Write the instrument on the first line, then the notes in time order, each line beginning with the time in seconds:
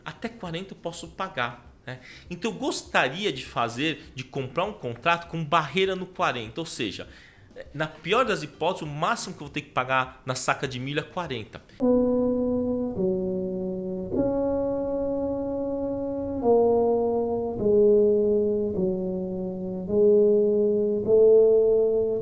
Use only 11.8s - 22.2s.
tuba
11.80 B3
12.96 F#3
14.14 C#4
16.42 A#3
17.58 G#3
18.75 F#3
19.88 G#3
21.05 A3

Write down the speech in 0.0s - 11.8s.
Até 40 eu posso pagar. Né? Então eu gostaria de fazer, de comprar um contrato com barreira no 40, ou seja, na pior das hipóteses, o máximo que eu vou ter que pagar na saca de milho é 40.